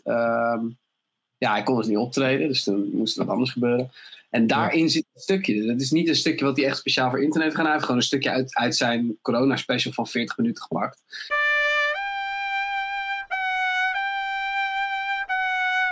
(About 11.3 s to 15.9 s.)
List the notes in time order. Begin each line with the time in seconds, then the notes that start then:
11.30 D5
11.94 G5
13.30 F#5
13.94 G5
15.28 F#5